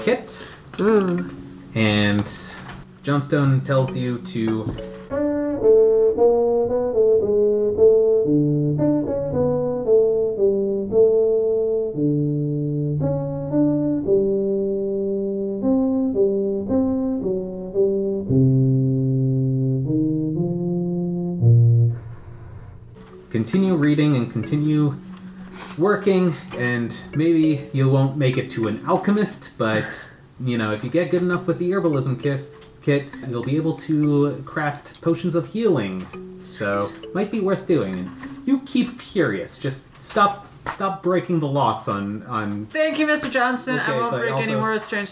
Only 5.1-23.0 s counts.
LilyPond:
\new Staff \with { instrumentName = "tuba" } { \time 4/4 \tempo 4 = 114 d'4 a4 ais4 b8 a8 | gis4 a4 d4 d'8 cis'8 | b4 a4 g4 a4~ | a4 d2 cis'4 |
d'4 g2. | c'4 g4 c'4 fis4 | g4 c2. | dis4 f2 ais,4 | }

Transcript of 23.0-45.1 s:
continue reading and continue working, and maybe you won't make it to an alchemist, but you know if you get good enough with the herbalism kit, kit you'll be able to craft potions of healing. So might be worth doing. And you keep curious. Just stop stop breaking the locks on on Thank you, Mr. Johnson. Okay, I won't but break any also- more strange